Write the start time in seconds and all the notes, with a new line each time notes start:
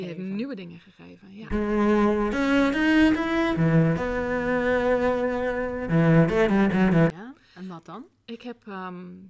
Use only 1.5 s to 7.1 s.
1.51 G#3
2.32 C#4
2.73 D#4
3.14 E4
3.56 E3
3.96 B3
5.88 E3
6.29 A3
6.49 G3
6.72 F#3
6.92 E3